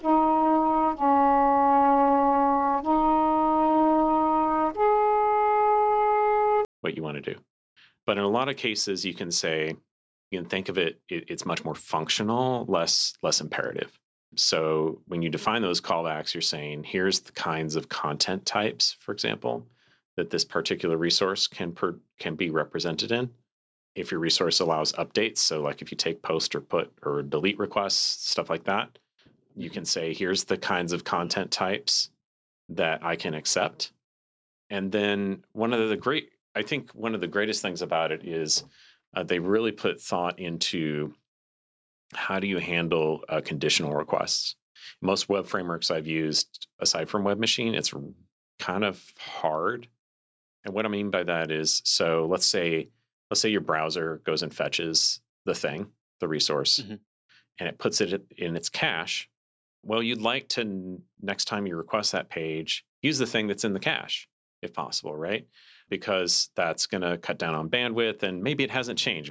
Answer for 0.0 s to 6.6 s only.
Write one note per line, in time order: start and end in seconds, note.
0.00 0.94 D#4
0.94 2.81 C#4
2.81 4.72 D#4
4.74 6.65 G#4